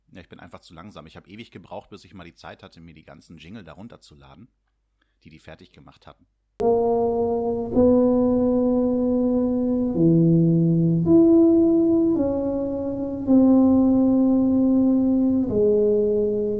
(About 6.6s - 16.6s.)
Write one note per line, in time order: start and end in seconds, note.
6.60 7.71 A#3
7.74 9.94 B3
9.94 11.05 E3
11.05 12.15 E4
12.15 13.26 C#4
13.26 15.48 C4
15.49 16.59 G#3